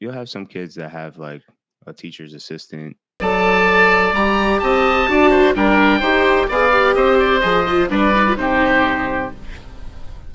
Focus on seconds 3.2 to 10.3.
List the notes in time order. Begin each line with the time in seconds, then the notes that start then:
3.20 F#3 A4 D5 A5
4.12 G3 G4 A#5
4.59 C4 D#5 A5
5.08 D4 F#4 D5
5.30 C5
5.55 G3 D4 A#4 G5
5.99 D#4 G4 C5
6.48 B3 G#4 D5 F5
6.71 G4
6.94 C4 C5 D#5
7.19 D5
7.40 F3 G#4 D#5
7.67 F4
7.89 G3 D4 B4 D5
8.15 D#4
8.27 F4
8.36 C3 D#4 G4 C5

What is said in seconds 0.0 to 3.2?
You'll have some kids that have like a teacher's assistant